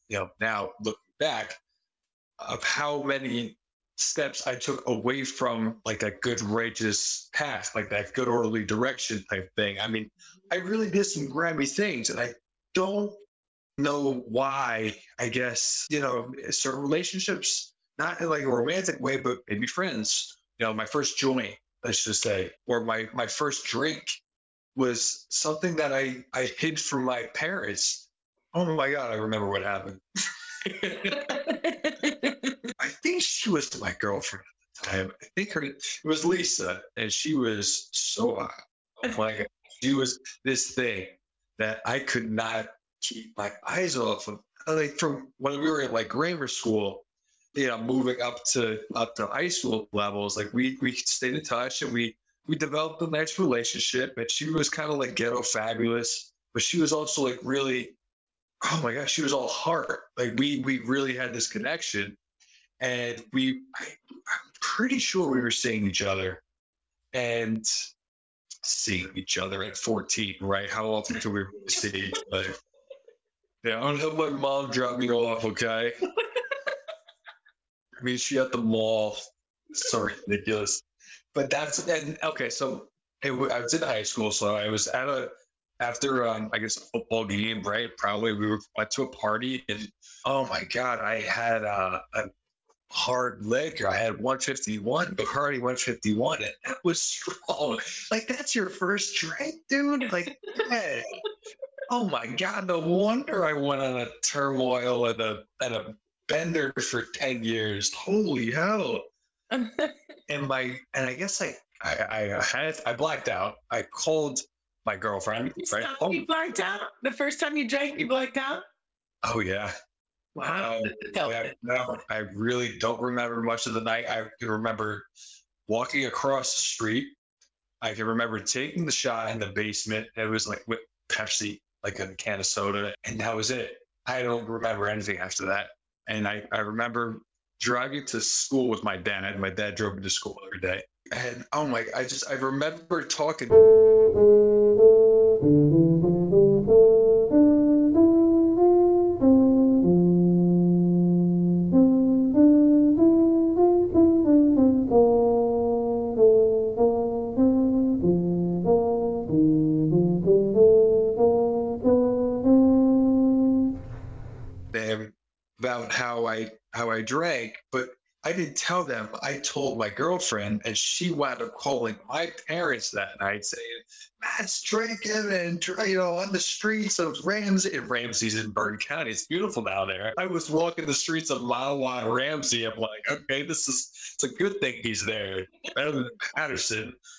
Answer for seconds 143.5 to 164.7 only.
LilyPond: \new Staff \with { instrumentName = "tuba" } { \time 4/4 \tempo 4 = 95 a4 gis4 a4 d8 e8 | f8 g8 a4 d'4 e'4 | f'4 c'4 f2~ | f4 c'4 d'4 e'4 |
f'8 e'8 d'8 c'8 ais2 | a4 ais4 c'4 f4 | ais4 dis4 f8 g8 a4 | ais4 b4 c'2 | }